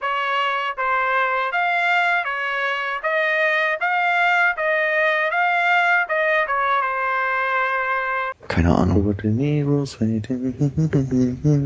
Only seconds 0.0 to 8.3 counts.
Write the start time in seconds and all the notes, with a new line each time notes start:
0.01 C#5
0.77 C5
1.52 F5
2.24 C#5
3.02 D#5
3.80 F5
4.56 D#5
5.30 F5
6.08 D#5
6.47 C#5
6.81 C5